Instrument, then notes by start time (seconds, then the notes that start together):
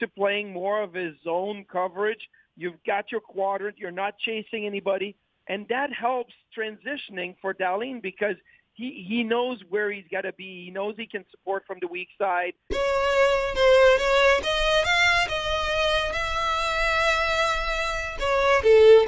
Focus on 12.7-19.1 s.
violin
12.72 C#5
13.55 C5
13.98 C#5
14.43 D#5
14.84 F5
15.28 D#5
16.12 E5
18.19 C#5
18.63 A4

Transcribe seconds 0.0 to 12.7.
to playing more of his zone coverage You've got your quadrant. You're not chasing anybody. And that helps transitioning for Dahlin because he, he knows where he's got to be. He knows he can support from the weak side.